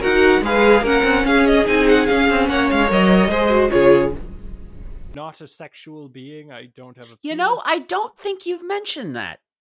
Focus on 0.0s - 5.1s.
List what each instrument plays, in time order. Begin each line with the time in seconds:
0.00 cello D#4, viola F#4, violin A#4 F#5
0.41 cello G#3, viola G#4, violin B4 F5
0.81 cello A#3, viola C#4, violin A#4 F#5
1.03 cello C4
1.25 cello C#4, violin G#4 F5
1.46 violin D#5
1.66 cello C4, viola D#4, violin G#5
1.88 violin F#5
2.06 viola C#4, cello C#4, violin F5
2.30 cello C4
2.49 cello A#3, violin C#5 F#5
2.70 cello G#3, violin F5
2.87 cello F#3, viola A#4, violin D#5
3.28 cello G#3, viola G#4, violin C5
3.50 viola F#4
3.69 cello C#3, viola F4, violin G#4 C#5